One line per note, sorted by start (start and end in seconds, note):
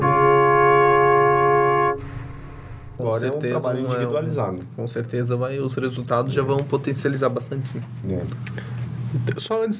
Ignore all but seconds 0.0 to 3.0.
0.00 1.97 C#3
0.00 1.97 F4
0.00 1.99 G#4
0.00 1.97 C#5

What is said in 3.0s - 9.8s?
agora é um trabalho é individualizado. Com certeza vai, os resultados já vão potencializar bastante. né? Só antes